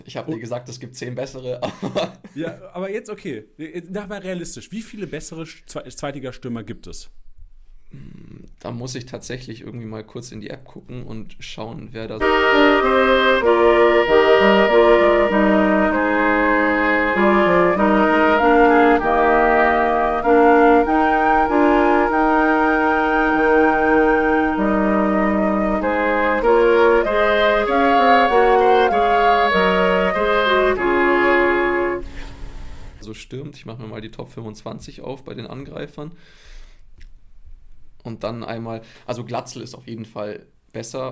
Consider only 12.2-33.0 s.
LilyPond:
<<
  \new Staff \with { instrumentName = "flute" } { \time 4/4 \tempo 4 = 97 dis''2 d''4 dis''4 | d''4 dis''4 c''2 | d''4 dis''4 f''4 dis''4~ | dis''4 f''4 g''4 gis''4 |
g''1 | dis''2 c''4 cis''4 | dis''4 f''4 fis''4 f''4 | dis''2 cis''2 | }
  \new Staff \with { instrumentName = "oboe" } { \time 4/4 ais'4 c''4 ais'2~ | ais'2 gis'2~ | gis'4 ais'4. gis'8 g'4~ | g'4 ais'2.~ |
ais'1~ | ais'2 gis'4 ais'4 | c''4 cis''4. c''8 cis''4~ | cis''4 c''4 gis'2 | }
  \new Staff \with { instrumentName = "clarinet" } { \time 4/4 g'2 f'4 g'4 | f'4 dis'2. | f'4 dis'4 d'4 ais4~ | ais4 d'4 dis'4 f'4 |
dis'1~ | dis'2. f'4 | gis'2 fis'4 gis'4 | ais'4 gis'8 fis'8 f'2 | }
  \new Staff \with { instrumentName = "bassoon" } { \time 4/4 dis'8 d'8 c'4 ais4 dis8 g8 | ais8 gis8 g4 gis2 | g8 f8 g8 gis8 ais4 dis4~ | dis4 ais4 dis'4 d'4 |
dis'2 dis2 | g2 gis4 ais4 | gis4 cis'8 c'8 ais4 gis4 | fis4 gis4 cis2 | }
>>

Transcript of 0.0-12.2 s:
Ich habe dir gesagt, es gibt zehn bessere. ja, aber jetzt okay. Nach mal realistisch. Wie viele bessere Zweitliga-Stürmer gibt es? Da muss ich tatsächlich irgendwie mal kurz in die App gucken und schauen, wer da